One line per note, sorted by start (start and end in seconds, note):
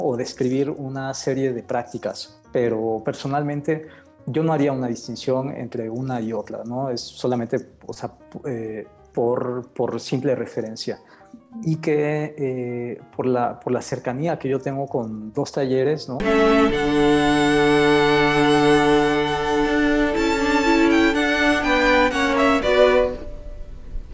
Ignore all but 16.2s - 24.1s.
16.20 16.69 A3
16.20 16.70 C#4
16.20 21.62 A4
16.20 16.72 E5
16.70 19.65 D3
16.70 20.13 D4
16.70 20.15 F#5
19.65 20.14 D4
20.13 21.14 C#4
20.13 20.37 E4
20.13 20.89 A5
20.39 20.64 D4
20.64 21.13 E4
20.90 21.14 G5
21.13 22.11 D4
21.13 21.63 D4
21.13 21.63 F#5
21.62 22.11 B3
21.62 22.11 B4
21.62 22.10 G5
22.10 22.60 A#3
22.10 22.60 C#4
22.10 22.62 C#5
22.10 22.35 F#5
22.36 22.61 E5
22.62 23.13 B3
22.62 23.12 F#4
22.62 23.11 B4
22.62 23.11 D5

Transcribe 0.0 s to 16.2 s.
O describir una serie de prácticas, pero personalmente yo no haría una distinción entre una y otra, ¿no? Es solamente, o sea, por, por simple referencia y que eh, por, la, por la cercanía que yo tengo con dos talleres, ¿no?